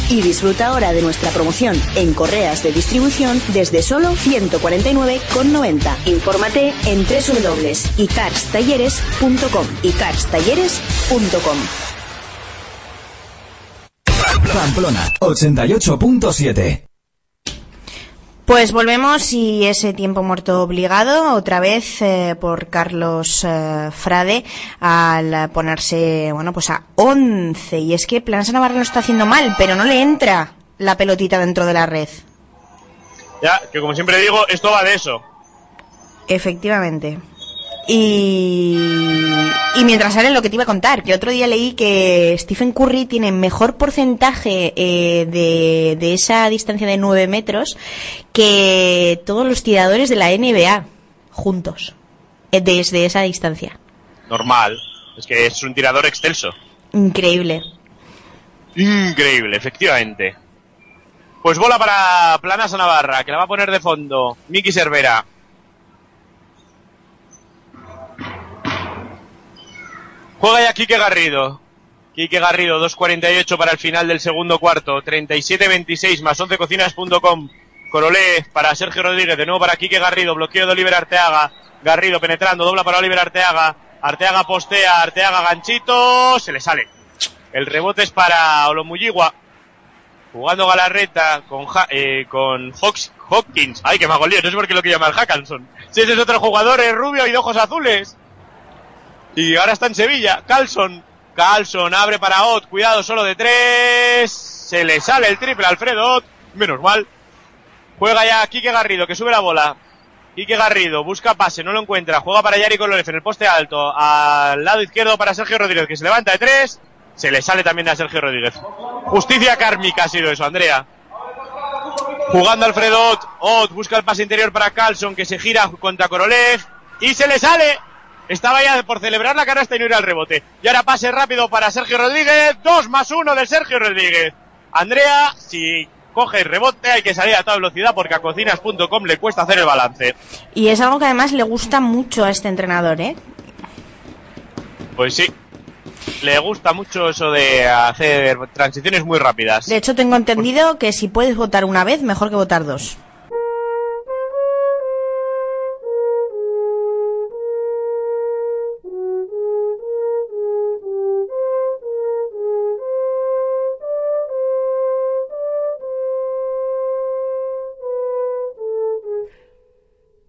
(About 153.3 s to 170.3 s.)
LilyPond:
\new Staff \with { instrumentName = "horn" } { \time 4/4 \tempo 4 = 120 ais'4. c''8 cis''4 c''4~ | c''4 ais'4 gis'2 | ais'2. fis'4 | gis'4 ais'4 gis'4 g'4 |
c''4 ais'4 gis'4 c''4~ | c''4 d''4 c''2 | d''4 c''2.~ | c''4 b'4. a'4 gis'8 | }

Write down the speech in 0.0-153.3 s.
Y disfruta ahora de nuestra promoción en correas de distribución desde solo 149,90. Infórmate en www.icarstalleres.com. icarstalleres.com. Pamplona 88.7. Pues volvemos y ese tiempo muerto obligado, otra vez eh, por Carlos eh, Frade, al ponerse, bueno, pues a 11. Y es que Planasa Navarra lo está haciendo mal, pero no le entra la pelotita dentro de la red. Ya, que como siempre digo, esto va de eso. Efectivamente. Y, y mientras sale lo que te iba a contar, que otro día leí que Stephen Curry tiene mejor porcentaje eh, de, de esa distancia de 9 metros que todos los tiradores de la NBA juntos, eh, desde esa distancia. Normal. Es que es un tirador excelso. Increíble. Increíble, efectivamente. Pues bola para Planasa Navarra, que la va a poner de fondo Miki Cervera. Juega ya Quique Garrido. Quique Garrido, 2.48 para el final del segundo cuarto. 37-26 más 11 cocinas.com. Corolé para Sergio Rodríguez, de nuevo para Quique Garrido. Bloqueo de Oliver Arteaga. Garrido penetrando, dobla para Oliver Arteaga. Arteaga postea, Arteaga ganchito. Se le sale. El rebote es para Olomuyigua. Jugando Galarreta con, Ja- eh, con Fox, Hopkins. Ay, que me lío, no sé por qué lo que llama el Hackanson. Si ese es otro jugador, es rubio y de ojos azules. Y ahora está en Sevilla. Carlson. Carlson abre para Ott. Cuidado, solo de tres. Se le sale el triple a Alfredo Ott. Menos mal. Juega ya Quique Garrido, que sube la bola. Quique Garrido busca pase, no lo encuentra. Juega para Yari Colores en el poste alto. Al lado izquierdo para Sergio Rodríguez, que se levanta de tres. Se le sale también a Sergio Rodríguez. Justicia kármica ha sido eso, Andrea. Jugando Alfredo Ott. Ott busca el pase interior para Carlson, que se gira contra Korolev. Y se le sale. Estaba ya por celebrar la canasta y no ir al rebote. Y ahora pase rápido para Sergio Rodríguez. Dos más uno del Sergio Rodríguez. Andrea, si coge el rebote hay que salir a toda velocidad porque a cocinas.com le cuesta hacer el balance. Y es algo que además le gusta mucho a este entrenador, ¿eh? Pues sí. Le gusta mucho eso de hacer transiciones muy rápidas. De hecho, tengo entendido que si puedes votar una vez, mejor que votar dos.